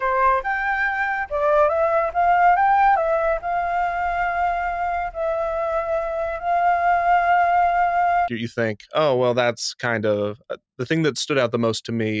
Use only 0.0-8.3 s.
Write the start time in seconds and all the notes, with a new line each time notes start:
0.00 C5
0.43 G5
1.30 D5
1.68 E5
2.13 F5
2.56 G5
2.96 E5
3.41 F5
5.13 E5
6.39 F5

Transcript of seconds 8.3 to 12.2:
you, you think, oh well, that's kind of uh, the thing that stood out the most to me